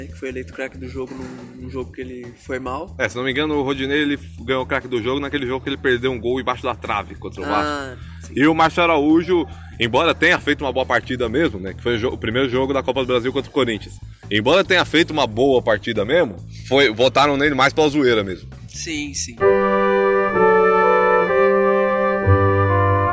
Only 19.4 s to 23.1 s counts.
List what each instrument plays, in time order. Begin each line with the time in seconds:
19.40 tuba G3, trombone G4, horn B4, trumpet D5
20.32 tuba F#3, horn A4, trombone A4
20.81 horn B4
21.26 tuba G3, trombone G4, horn C5
22.22 tuba G2, horn B4
22.68 trombone F4